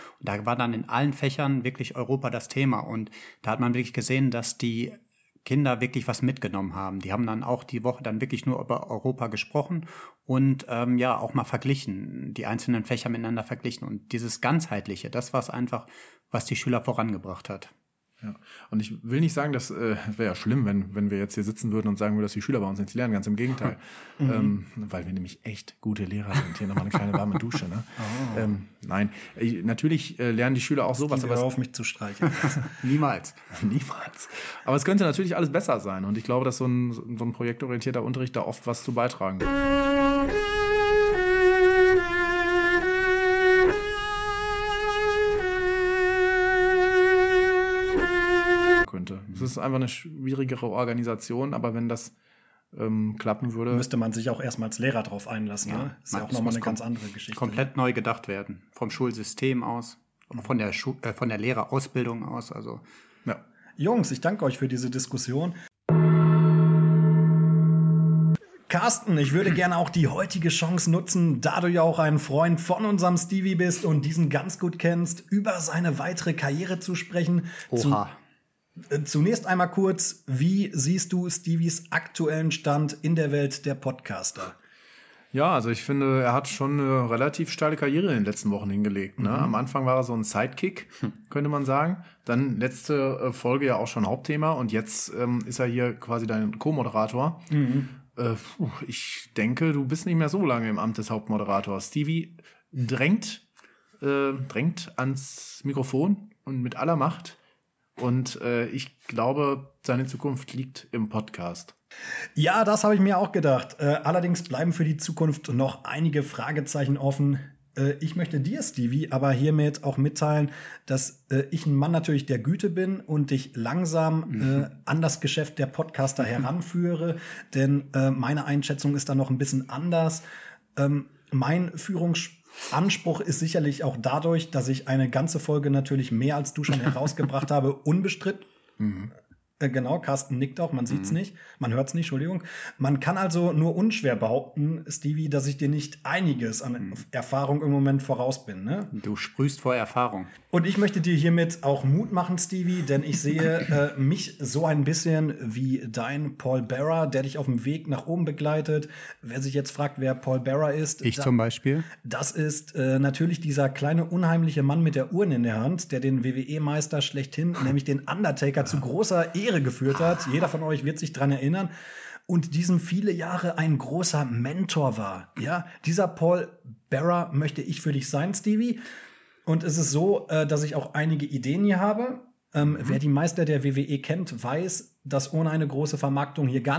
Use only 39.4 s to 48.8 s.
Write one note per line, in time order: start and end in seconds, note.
39.43 40.28 C#4
40.29 41.14 G#4
41.14 41.96 F#4
41.96 42.81 F4
42.81 43.67 F#4
43.70 45.39 G#4
45.39 47.96 F#4
48.00 48.85 F4